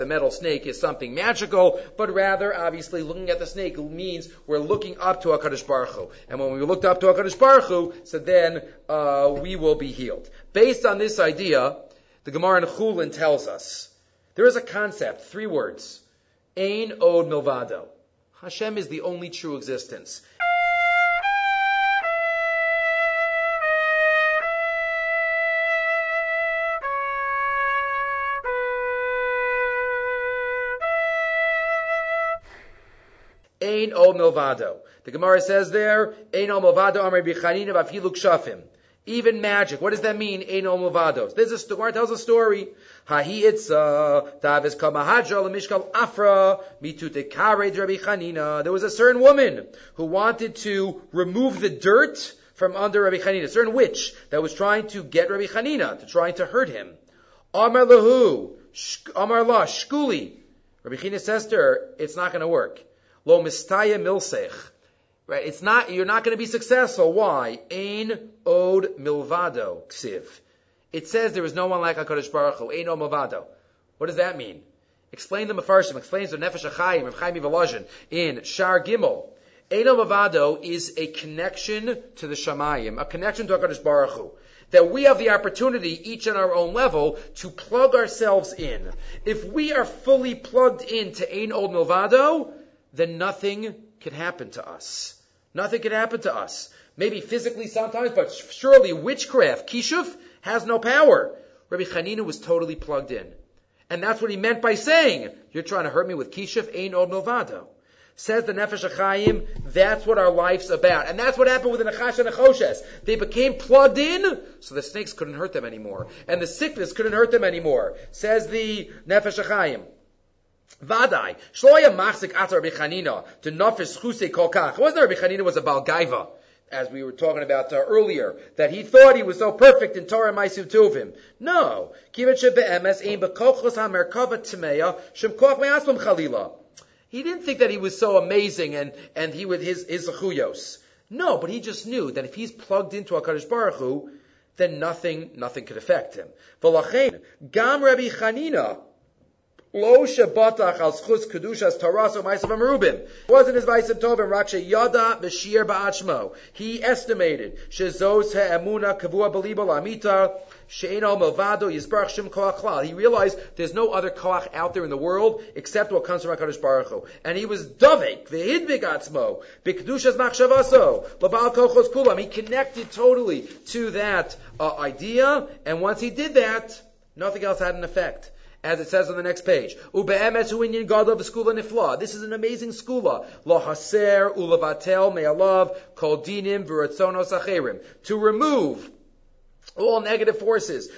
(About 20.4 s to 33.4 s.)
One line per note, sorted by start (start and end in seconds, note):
20.40 21.20 F5
21.22 22.02 G5
22.02 23.60 E5
23.60 24.40 D#5
24.41 26.81 E5
26.81 28.41 C#5
28.44 30.80 B4
30.80 32.40 E5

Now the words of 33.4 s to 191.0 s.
Ein o milvado. The Gemara says there, Ein o milvado amar bichanina v'afiluk shafim. Even magic. What does that mean? Ein o milvado. There's a story. tells a story. Hahi itza tavis kamahadra lemishkal afra mitute kared Rabbi Chanina. There was a certain woman who wanted to remove the dirt from under Rabbi Chanina. A certain witch that was trying to get Rabbi Chanina, to trying to hurt him. Amar lahu, Amar la, shkuli. Rabbi Chanina says to her, it's not going to work. Lo mistaya milsech. Right? It's not, you're not going to be successful. Why? Ein od milvado ksiv. It says there is no one like HaKadosh Baruch Hu. Ein od milvado. What does that mean? Explain the Mefarshim, explains the Nefesh HaChaim of Chaim Volozhin in Shar Gimel. Ein od milvado is a connection to the Shamayim, a connection to HaKadosh Baruch Hu that we have the opportunity, each on our own level, to plug ourselves in. If we are fully plugged into Ein Od Milvado, then nothing could happen to us. Nothing could happen to us. Maybe physically sometimes, but surely witchcraft, kishuf, has no power. Rabbi Chanina was totally plugged in. And that's what he meant by saying, you're trying to hurt me with kishuf, ein od milvado. Says the Nefesh HaChaim, that's what our life's about. And that's what happened with the Nachash and Nechoshes. They became plugged in, so the snakes couldn't hurt them anymore. And the sickness couldn't hurt them anymore. Says the Nefesh HaChaim. Vadai. Shloya machzik atar Rabbi Chanina to nafis chuse kolkach. It wasn't Rabbi Chanina was a balgaiva, as we were talking about uh, earlier, that he thought he was so perfect in Torah Maisu Tuvim. No. Kivet shebe'emes ein bekochos ha-merkava tmeya shem koch me'aslam chalila. He didn't think that he was so amazing and, and he with his, his zechuyos. No, but he just knew that if he's plugged into HaKadosh Baruch Hu, then nothing, nothing could affect him. Gam Rabbi Chanina, Lo shebatach al schus kedushas taraso ma'asav amerubim. Wasn't his vaisim tovim rakshe yada b'shir ba'achmo. He estimated shezos ha'emuna kavua belibo la'amita she'eno melvado yizbarach shim koach. He realized there's no other koach out there in the world except what comes from HaKadosh Baruch Hu. And he was davek, v'hidvik atzmo, b'kedushas machshavaso, l'bal kochos kulam. He connected totally to that uh, idea, and once he did that, nothing else had an effect as it says on the next page. This is an amazing skula. Lo haser ulavatel me'alav kol dinim v'ratzonos acherim. To remove all negative forces.